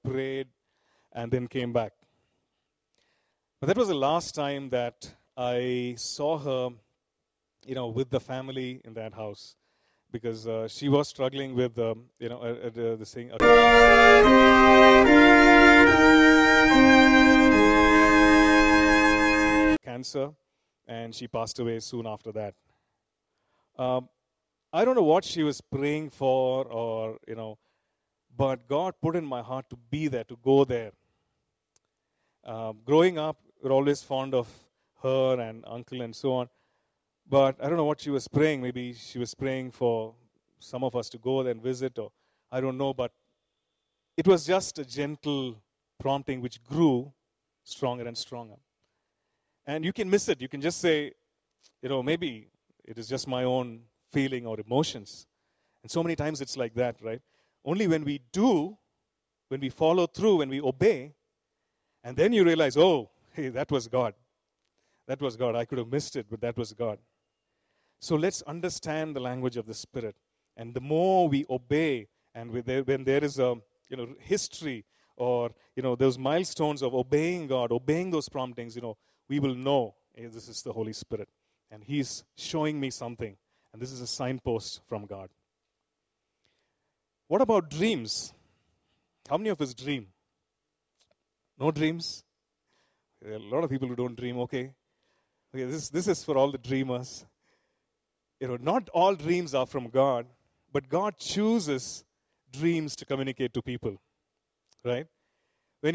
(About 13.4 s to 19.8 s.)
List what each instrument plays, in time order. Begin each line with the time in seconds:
13.40 tuba A#3, cello A#4, trumpet D5, violin F5
13.85 cello G#4
14.22 tuba C4, cello G4, trumpet C5, violin D#5
15.04 tuba D4, cello F4, trumpet A#4, violin F5
15.86 cello D#4, tuba D#4, violin G5
16.70 tuba C4, trumpet C5
17.51 tuba G#3, violin G#5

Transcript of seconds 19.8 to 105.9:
cancer and she passed away soon after that. Um, I don't know what she was praying for, or, you know, but God put in my heart to be there, to go there. Um, growing up, we are always fond of her and uncle and so on. But I don't know what she was praying. Maybe she was praying for some of us to go there and visit, or I don't know. But it was just a gentle prompting which grew stronger and stronger. And you can miss it. You can just say, you know, maybe it is just my own feeling or emotions. And so many times it's like that, right? Only when we do, when we follow through, when we obey, and then you realize, oh, hey, that was God. That was God. I could have missed it, but that was God. So let's understand the language of the Spirit. And the more we obey, and when there is a you know, history or you know, those milestones of obeying God, obeying those promptings, you know, we will know hey, this is the Holy Spirit. And He's showing me something. And this is a signpost from God. What about dreams? How many of us dream? No dreams? A lot of people who don't dream, okay? Okay, this, this is for all the dreamers. You know, not all dreams are from God, but God chooses dreams to communicate to people, right? When